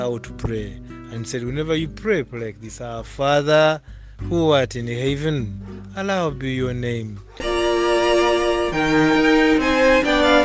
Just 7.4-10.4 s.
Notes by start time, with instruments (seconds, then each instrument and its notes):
7.40 cello A#3, viola F4, violin D5 A#5
8.71 cello D#3, viola D#4, violin A#4 G5
9.15 cello D#4
9.57 cello C4, violin C5 G#5
10.02 cello B3, viola D4, violin D5 G5
10.23 violin F5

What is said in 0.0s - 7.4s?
how to pray and said, Whenever you pray, pray like this Our Father who art in heaven, hallowed be your name.